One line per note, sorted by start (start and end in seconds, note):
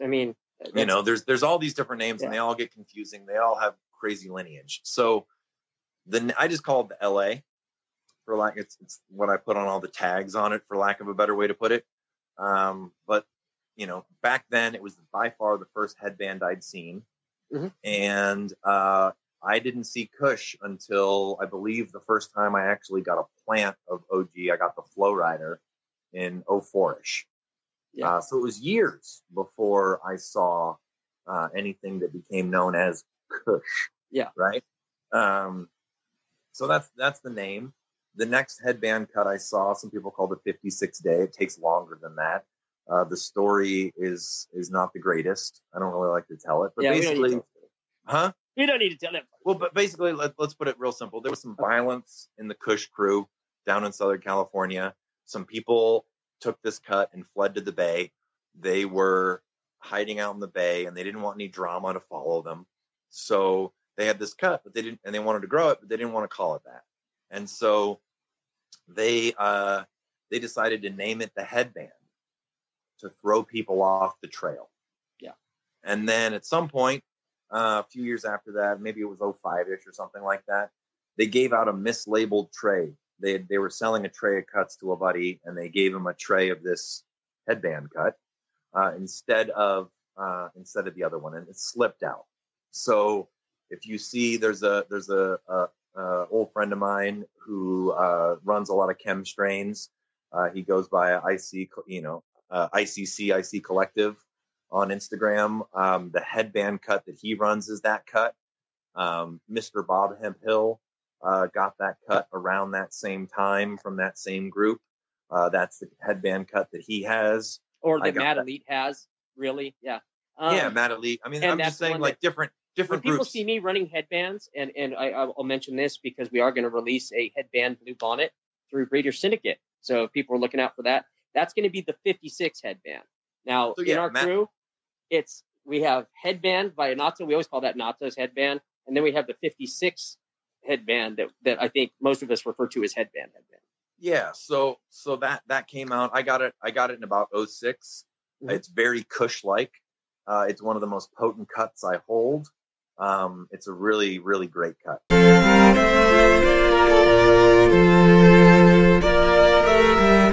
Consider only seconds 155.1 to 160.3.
155.10 155.42 F3
155.10 156.08 C4
155.10 155.42 A4
155.10 155.74 F5
155.42 155.75 G3
155.42 155.73 A#4
155.73 156.42 A3
155.73 156.70 C5
155.73 156.40 E5
156.10 159.67 F4
156.43 157.06 A#3
156.43 157.70 D5
156.70 156.86 A#4
156.89 157.03 A4
157.03 157.71 A#2
157.03 157.69 A#4
157.69 159.01 F3
157.69 158.99 A4
157.69 159.00 C5
159.01 159.64 A#3
159.01 160.32 A#4
159.01 159.66 D5
159.64 159.97 A3
159.64 160.32 G4
159.64 160.31 E5
159.98 160.31 G3